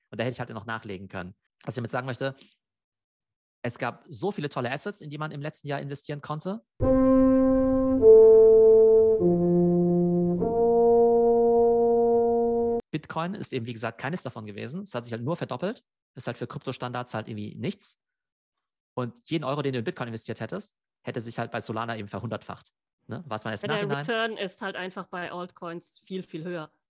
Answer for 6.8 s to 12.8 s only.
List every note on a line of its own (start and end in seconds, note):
6.81 7.99 C4
7.99 9.19 A3
9.19 10.39 F3
10.41 12.80 A#3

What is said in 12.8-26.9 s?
Bitcoin ist eben, wie gesagt, keines davon gewesen. Es hat sich halt nur verdoppelt. Ist halt für Kryptostandards halt irgendwie nichts. Und jeden Euro, den du in Bitcoin investiert hättest, hätte sich halt bei Solana eben verhundertfacht. Ne? Was man erst Der Return ist halt einfach bei Altcoins viel, viel höher.